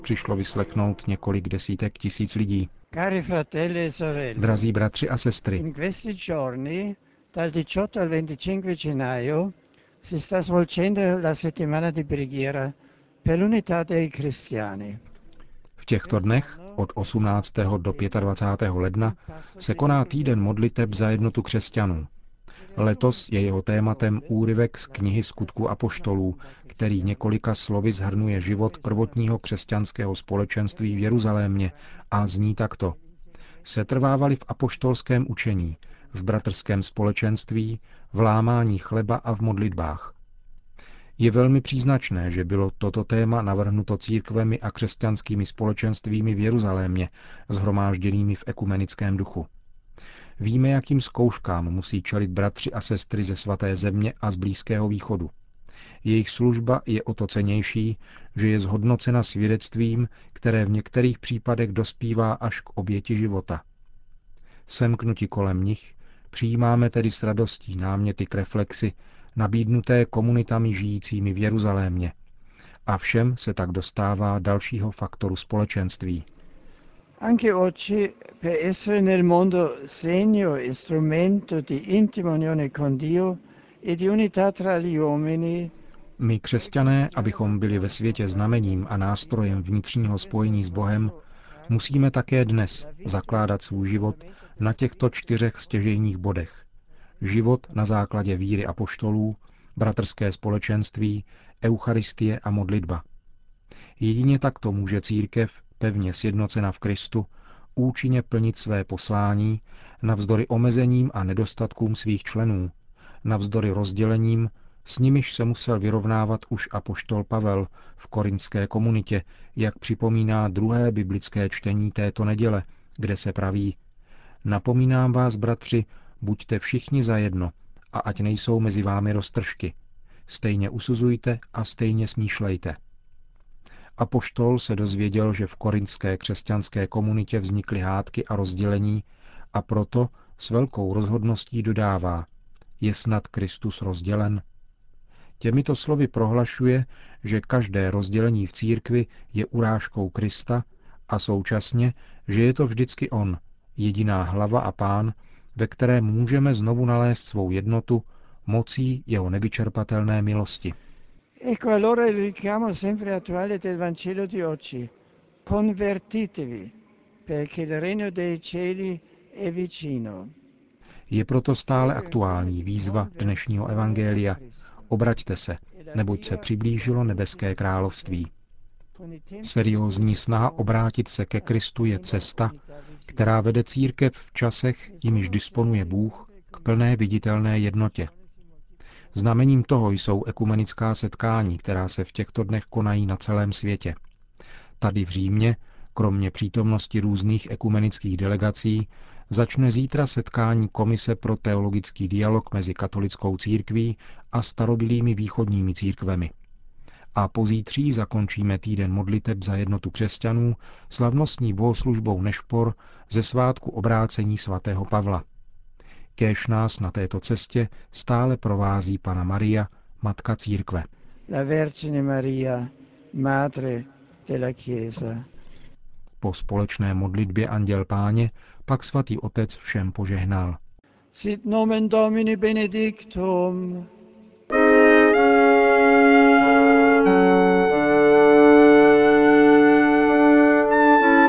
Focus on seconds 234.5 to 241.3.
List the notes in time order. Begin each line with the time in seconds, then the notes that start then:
234.50 C4 D#4 G#4 D#5
235.13 C#4 F5
236.39 C#3 A4
237.04 F#3 F#5
237.68 D3 D4
240.06 D4
240.70 A5
240.99 C#4 E4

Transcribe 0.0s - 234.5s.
přišlo vyslechnout několik desítek tisíc lidí. E Drazí bratři a sestry, in questi giorni, dal 18 al 25 gennaio, si sta svolgendo la settimana di preghiera per l'unità dei cristiani. v těchto dnech od 18. do 25. ledna se koná týden modliteb za jednotu křesťanů. Letos je jeho tématem úryvek z knihy skutku a poštolů, který několika slovy zhrnuje život prvotního křesťanského společenství v Jeruzalémě a zní takto. Setrvávali v apoštolském učení, v bratrském společenství, v lámání chleba a v modlitbách. Je velmi příznačné, že bylo toto téma navrhnuto církvemi a křesťanskými společenstvími v Jeruzalémě, zhromážděnými v ekumenickém duchu. Víme, jakým zkouškám musí čelit bratři a sestry ze svaté země a z Blízkého východu. Jejich služba je o to cenější, že je zhodnocena svědectvím, které v některých případech dospívá až k oběti života. Semknuti kolem nich, přijímáme tedy s radostí náměty k reflexi, nabídnuté komunitami žijícími v Jeruzalémě. A všem se tak dostává dalšího faktoru společenství. Anche oggi, per essere nel mondo segno e strumento di intima unione con Dio e di unità tra gli uomini, My křesťané, abychom byli ve světě znamením a nástrojem vnitřního spojení s Bohem, musíme také dnes zakládat svůj život na těchto čtyřech stěžejních bodech. Život na základě víry a poštolů, bratrské společenství, eucharistie a modlitba. Jedině takto může církev, pevně sjednocena v Kristu, účinně plnit své poslání navzdory omezením a nedostatkům svých členů, navzdory rozdělením, s nimiž se musel vyrovnávat už apoštol Pavel v korinské komunitě, jak připomíná druhé biblické čtení této neděle, kde se praví Napomínám vás, bratři, buďte všichni zajedno a ať nejsou mezi vámi roztržky. Stejně usuzujte a stejně smýšlejte. Apoštol se dozvěděl, že v korinské křesťanské komunitě vznikly hádky a rozdělení A proto s velkou rozhodností dodává, je snad Kristus rozdělen? Těmito slovy prohlašuje, že každé rozdělení v církvi je urážkou Krista a současně, že je to vždycky On, jediná hlava a pán, ve které můžeme znovu nalézt svou jednotu mocí jeho nevyčerpatelné milosti. Ecco allora il richiamo sempre attuale del Vangelo di oggi. Convertitevi, perché il regno dei cieli è vicino. Je proto stále aktuální výzva dnešního evangelia. Obraťte se, neboť se přiblížilo nebeské království. Seriózní snaha obrátit se ke Kristu je cesta, která vede církev v časech, jimiž disponuje Bůh, k plné viditelné jednotě. Znamením toho jsou ekumenická setkání, která se v těchto dnech konají na celém světě. Tady v Římě, kromě přítomnosti různých ekumenických delegací, začne zítra setkání Komise pro teologický dialog mezi katolickou církví a starobilými východními církvemi. A pozítří zakončíme týden modliteb za jednotu křesťanů slavnostní bohoslužbou Nešpor ze svátku obrácení svatého Pavla. Kéž nás na této cestě stále provází Pana Maria, Matka Církve. La Vergine Maria, Madre della Chiesa. Po společné modlitbě Anděl Páně pak svatý otec všem požehnal. Sit nomen Domini benedictum,